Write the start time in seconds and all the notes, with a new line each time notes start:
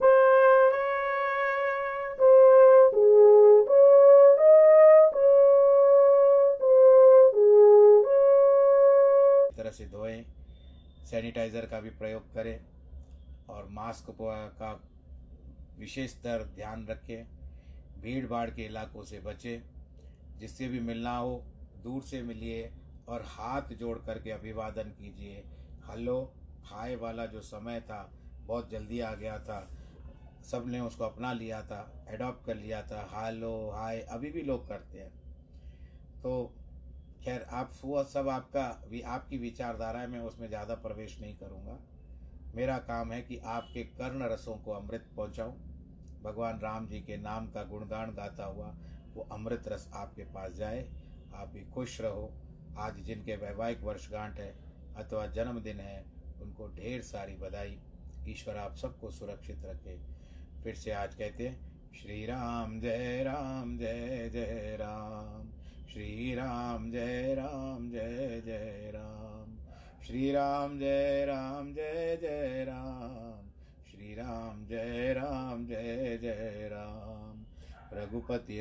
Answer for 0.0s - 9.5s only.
0.00 C5
0.71 C#5
2.18 C5
2.92 G#4
3.66 C#5
4.37 D#5
5.12 C#5
6.60 C5
7.32 G#4
8.03 C#5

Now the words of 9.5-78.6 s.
तरह से धोएँ, सैनिटाइज़र का भी प्रयोग करें और मास्क का विशेष तर ध्यान रखें भीड़ भाड़ के इलाकों से बचें, जिससे भी मिलना हो, दूर से मिलिए और हाथ जोड़ करके अभिवादन कीजिए। हेलो। हाय वाला जो समय था, बहुत जल्दी आ गया था। सबने उसको अपना लिया था एडॉप्ट कर लिया था। हालो हाय अभी भी लोग करते हैं। तो खैर, आप वो सब आपका भी आपकी विचारधारा है, मैं उसमें ज़्यादा प्रवेश नहीं करूँगा। मेरा काम है कि आपके कर्ण रसों को अमृत पहुँचाऊँ। भगवान राम जी के नाम का गुणगान गाता हुआ वो अमृत रस आपके पास जाए। आप भी खुश रहो। आज जिनके वैवाहिक वर्षगांठ है, अथवा जन्मदिन है उनको ढेर सारी बधाई। ईश्वर आप सबको सुरक्षित रखे। फिर से आज कहते हैं, श्री राम, जय राम, जय जय राम। श्री राम, जय राम, जय जय राम। श्री राम, जय राम, जय जय राम। श्री राम, जय राम, जय जय राम। रघुपति